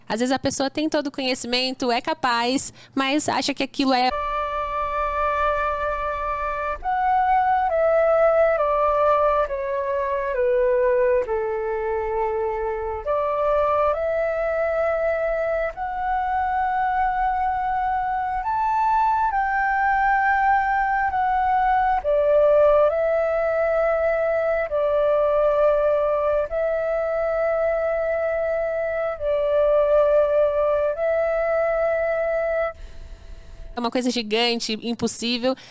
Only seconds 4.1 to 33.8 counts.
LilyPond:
\new Staff \with { instrumentName = "flute" } { \time 4/4 \tempo 4 = 67 d''2. fis''4 | e''4 d''4 cis''4 b'4 | a'2 d''4 e''4~ | e''4 fis''2. |
a''4 g''2 fis''4 | d''4 e''2 d''4~ | d''4 e''2. | d''2 e''2 | }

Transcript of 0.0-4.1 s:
Às vezes a pessoa tem todo o conhecimento, é capaz, mas acha que aquilo é